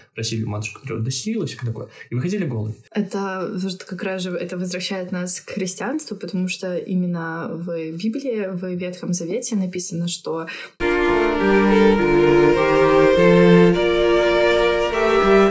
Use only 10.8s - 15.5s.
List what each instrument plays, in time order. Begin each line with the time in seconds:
10.80 cello A#3, viola D4, violin F4 A#4
11.10 cello A3
11.38 cello G3, violin G4
11.69 violin A4
11.98 cello D3, viola F4, violin A#4
12.53 cello D#3, viola G4, violin C5
13.14 cello F3, viola F4, violin A4
13.73 cello A#3, violin A#4 D5
14.90 cello A3, viola G4, violin E5
15.22 cello G3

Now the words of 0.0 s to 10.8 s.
Просили матушку природы силы, все такое. И выходили голыми. Это как раз же это возвращает нас к христианству, потому что именно в Библии, в Ветхом Завете написано, что